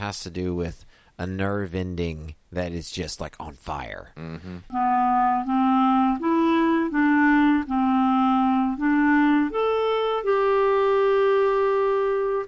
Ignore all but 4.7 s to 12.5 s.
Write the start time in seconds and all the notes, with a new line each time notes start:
4.70 B3
5.44 C4
6.19 E4
6.90 D4
7.66 C4
8.77 D4
9.50 A4
10.23 G4